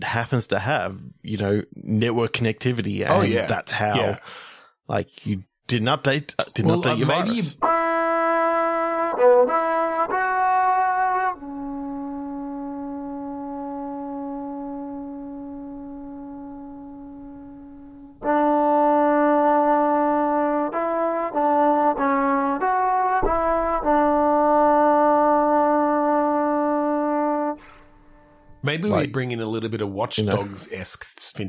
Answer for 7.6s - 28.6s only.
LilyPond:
\new Staff \with { instrumentName = "trombone" } { \time 4/4 \tempo 4 = 96 e'2~ e'8 b8 e'4 | fis'2 cis'2~ | cis'1~ | cis'1~ |
cis'4 d'2.~ | d'4 e'4 d'4 cis'4 | fis'4 e'4 d'2~ | d'1 | }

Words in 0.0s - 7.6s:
happens to have you know network connectivity and Oh, yeah. that's how Yeah. like you didn't update uh, didn't Well, update uh, maybe virus.